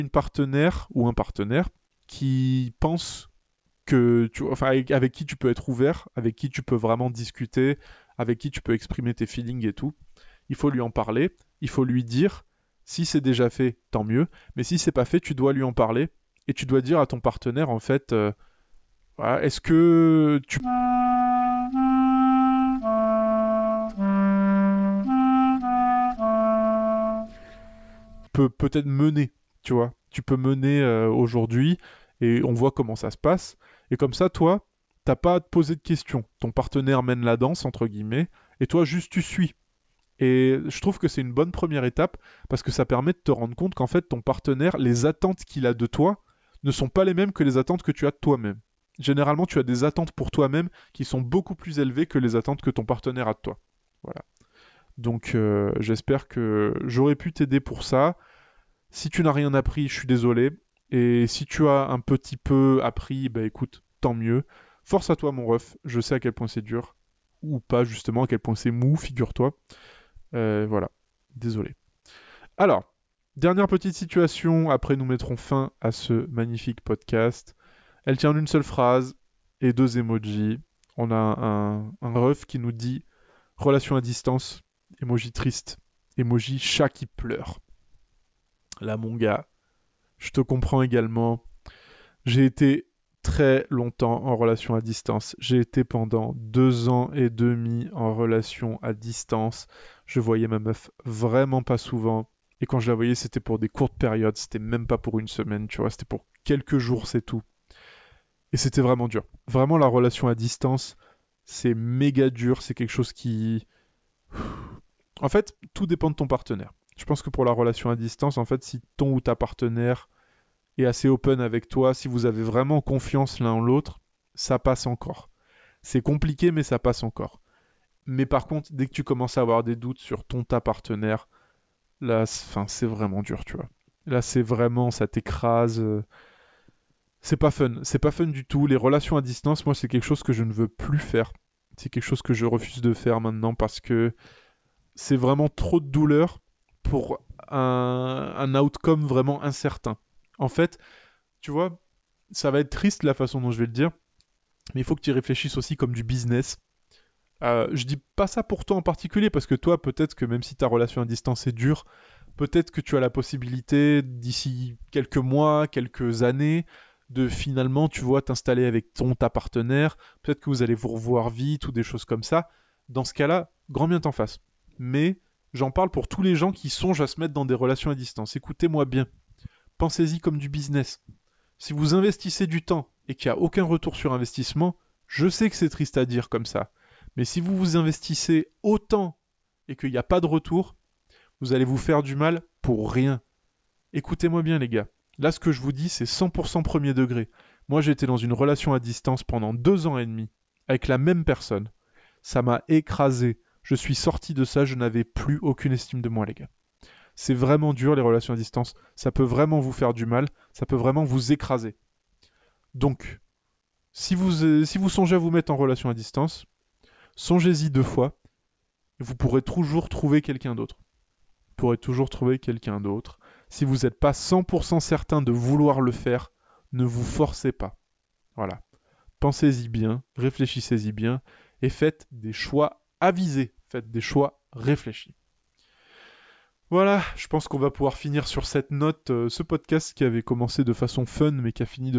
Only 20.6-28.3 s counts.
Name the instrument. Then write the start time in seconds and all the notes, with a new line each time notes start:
clarinet
20.60 B3
21.70 C4
22.79 A3
23.94 G3
25.04 C4
25.58 B3
26.15 A3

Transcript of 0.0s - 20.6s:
une partenaire ou un partenaire qui pense que tu, enfin, avec qui tu peux être ouvert, avec qui tu peux vraiment discuter, avec qui tu peux exprimer tes feelings et tout, il faut lui en parler, il faut lui dire. Si c'est déjà fait, tant mieux. Mais si c'est pas fait, tu dois lui en parler et tu dois dire à ton partenaire en fait, euh, est-ce que tu